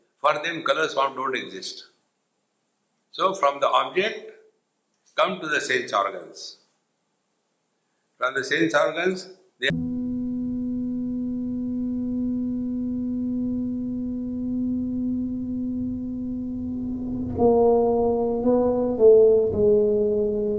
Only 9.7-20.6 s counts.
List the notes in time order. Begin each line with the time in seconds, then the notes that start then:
9.70 B3
17.38 A#3
18.43 B3
18.97 A3
19.52 G#3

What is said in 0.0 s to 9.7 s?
for them colors form don't exist. So from the object, come to the sense organs. From the sense organs, they